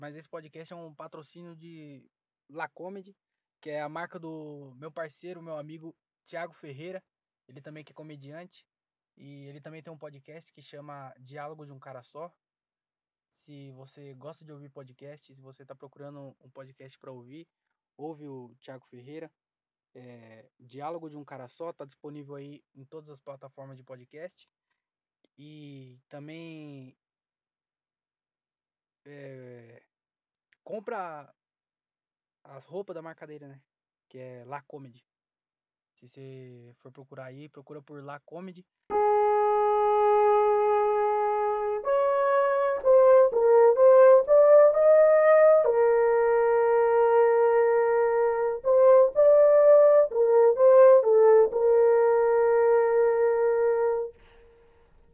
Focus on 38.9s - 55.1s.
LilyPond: \new Staff \with { instrumentName = "horn" } { \time 4/4 \tempo 4 = 126 gis'1~ | gis'2~ gis'16 cis''4.~ cis''16~ | cis''16 c''4 ais'4 c''4 d''8.~ | d''16 dis''2 ais'4.~ ais'16~ |
ais'1~ | ais'8 c''4 d''2 ais'8~ | ais'8 c''4 a'4 ais'4.~ | ais'1 | }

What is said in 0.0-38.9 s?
Mas esse podcast é um patrocínio de La Comedy, que é a marca do meu parceiro, meu amigo Tiago Ferreira. Ele também que é comediante. E ele também tem um podcast que chama Diálogo de um Cara Só. Se você gosta de ouvir podcast, se você está procurando um podcast para ouvir, ouve o Tiago Ferreira. É, Diálogo de um Cara Só está disponível aí em todas as plataformas de podcast. E também é, compra as roupas da marca dele, né? Que é La Comedy. Se você for procurar aí, procura por La Comedy.